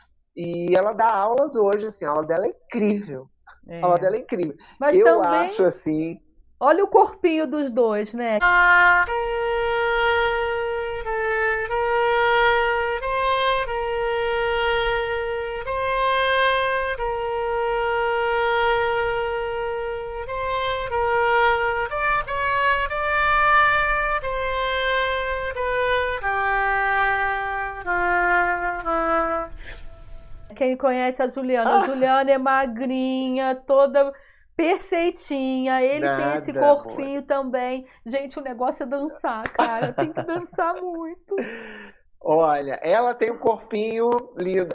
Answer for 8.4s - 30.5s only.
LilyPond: \new Staff \with { instrumentName = "oboe" } { \time 4/4 \tempo 4 = 91 f'4 ais'2. | a'4 ais'2 c''4 | ais'2. c''4~ | c''4 ais'2.~ |
ais'2 c''4 ais'4~ | ais'8 d''8 cis''4 d''2 | c''2 b'4 g'4~ | g'4. f'4. e'4 | }